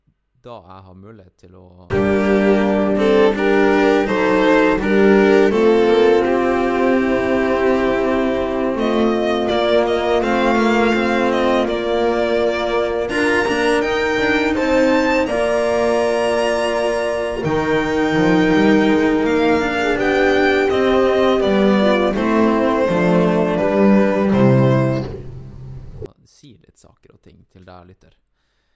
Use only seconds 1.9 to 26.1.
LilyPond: <<
  \new Staff \with { instrumentName = "violin" } { \time 4/4 \tempo 4 = 83 g'4. a'8 ais'4 c''4 | ais'4 a'4 g'2~ | g'4. dis''4 d''8 dis''8 f''8~ | f''4 dis''8 d''2 ais''8~ |
ais''8 g''4 a''4 ais''4.~ | ais''4. g''2~ g''8 | f''4 g''4 dis''4 d''4 | c''2 b'4 c''4 | }
  \new Staff \with { instrumentName = "horn" } { \time 4/4 d'2 g'4 a'4 | g'4 f'2 e'4~ | e'4. f'2~ f'8~ | f'2.~ f'8 ais'8~ |
ais'4. c''4 d''4.~ | d''4. ais'2~ ais'8~ | ais'8. gis'16 g'2~ g'8 f'8 | e'4 d'2 e'4 | }
  \new Staff \with { instrumentName = "cello" } { \time 4/4 ais4. c'8 d'4 dis'4 | d'4 c'2.~ | c'2~ c'8 ais4 c'8 | ais8 c'4 ais2 f'8 |
d'8 dis'2 f'4.~ | f'4. dis'2~ dis'8~ | dis'8 d'4. c'4 b4 | c'4 a4 g2 | }
  \new Staff \with { instrumentName = "double bass" } { \time 4/4 g2. fis4 | g4 a8 ais8 c'2~ | c'4. a4 ais4 a8~ | a4. ais2 d'8 |
ais8 dis'8 d'8 c'4 ais4.~ | ais4. dis4 f8 g8 gis8 | ais4 b4 c'4 g4 | a4 f4 g4 c4 | }
>>